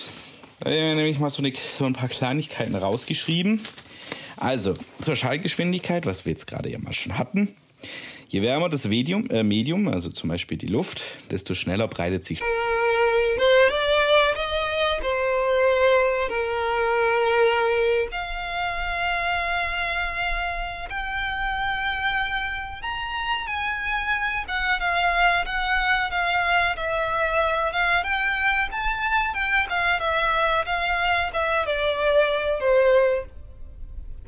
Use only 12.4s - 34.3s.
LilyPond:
\new Staff \with { instrumentName = "violin" } { \time 4/4 \tempo 4 = 92 ais'4. c''8 d''4 dis''4 | c''2 ais'2~ | ais'8. f''2.~ f''16~ | f''4 g''2. |
ais''4 gis''4. fis''8 f''4 | fis''4 f''4 e''4. f''8 | g''4 a''4 g''8 f''8 e''4 | f''4 e''8 d''4. c''4 | }